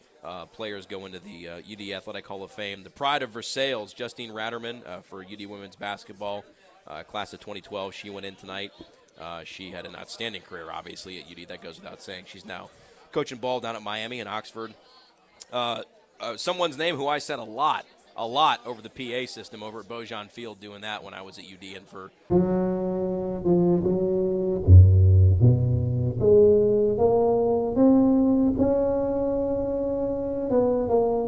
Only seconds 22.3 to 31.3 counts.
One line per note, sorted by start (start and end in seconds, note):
22.30 23.43 F#3
23.43 23.82 F3
23.83 24.61 F#3
24.65 25.40 F#2
25.40 26.18 B2
26.20 26.98 G#3
26.98 27.75 A#3
27.75 28.53 C4
28.58 30.50 C#4
30.50 30.89 B3
30.89 31.28 A#3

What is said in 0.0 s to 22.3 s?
uh, players go into the uh, UD Athletic Hall of Fame. The pride of Versailles, Justine Raterman uh, for UD women's basketball, uh, class of 2012. She went in tonight. Uh, she had an outstanding career, obviously, at UD. That goes without saying. She's now coaching ball down at Miami and Oxford. Uh, uh, someone's name who I said a lot, a lot over the PA system over at Baujan Field doing that when I was at UD and for